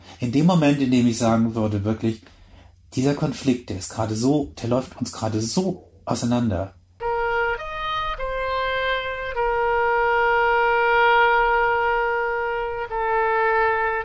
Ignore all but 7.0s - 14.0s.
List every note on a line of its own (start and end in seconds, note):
7.00 7.58 A#4
7.58 8.17 D#5
8.18 9.35 C5
9.35 12.88 A#4
12.89 14.05 A4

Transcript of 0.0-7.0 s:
In dem Moment, in dem ich sagen würde, wirklich, dieser Konflikt, der ist gerade so, der läuft uns gerade so auseinander.